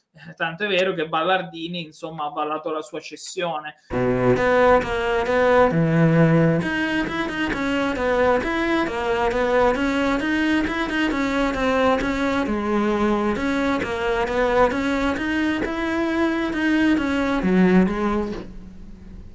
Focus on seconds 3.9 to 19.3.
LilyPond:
\new Staff \with { instrumentName = "cello" } { \time 4/4 \tempo 4 = 133 b,4 b4 ais4 b4 | e2 dis'4 e'8 dis'8 | cis'4 b4 e'4 ais4 | b4 cis'4 dis'4 e'8 dis'8 |
cis'4 c'4 cis'4 gis4~ | gis4 cis'4 ais4 b4 | cis'4 dis'4 e'2 | dis'4 cis'4 fis4 gis4 | }